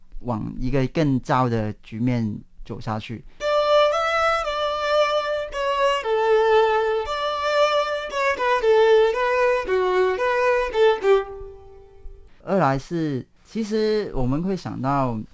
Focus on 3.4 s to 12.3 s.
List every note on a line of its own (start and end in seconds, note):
3.40 3.92 D5
3.92 4.44 E5
4.44 5.48 D5
5.52 6.03 C#5
6.03 7.05 A4
7.05 8.10 D5
8.10 8.36 C#5
8.37 8.61 B4
8.61 9.13 A4
9.13 9.65 B4
9.67 10.17 F#4
10.17 10.69 B4
10.73 10.99 A4
11.02 11.28 G4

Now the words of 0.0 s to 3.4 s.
往一个更糟的局面走下去。